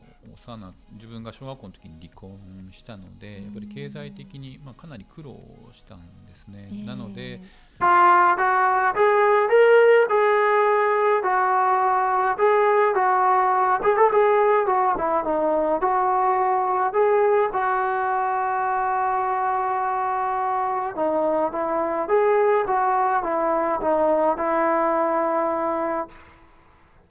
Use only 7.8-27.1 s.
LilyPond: \new Staff \with { instrumentName = "trombone" } { \time 4/4 \tempo 4 = 105 f'4 fis'4 gis'4 ais'4 | gis'2 fis'2 | gis'4 fis'4. gis'16 a'16 gis'4 | fis'8 e'8 dis'4 fis'2 |
gis'4 fis'2.~ | fis'2. dis'4 | e'4 gis'4 fis'4 e'4 | dis'4 e'2. | }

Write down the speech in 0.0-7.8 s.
幼自分が小学校の時に離婚したのでやっぱり経済的に、まあ、かなり苦労したんですね。なので